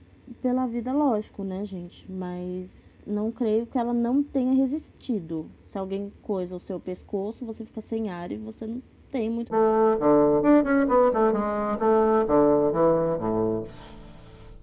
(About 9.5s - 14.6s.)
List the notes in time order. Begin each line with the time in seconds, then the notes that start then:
9.50 A3
9.99 D3
10.42 D4
10.63 C#4
10.88 B3
11.13 A3
11.32 G#3
11.79 A3
12.27 D3
12.72 E3
13.18 A2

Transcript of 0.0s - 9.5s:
pela vida, lógico, né, gente? Mas não creio que ela não tenha resistido. Se alguém coisa o seu pescoço, você fica sem ar e você não tem muito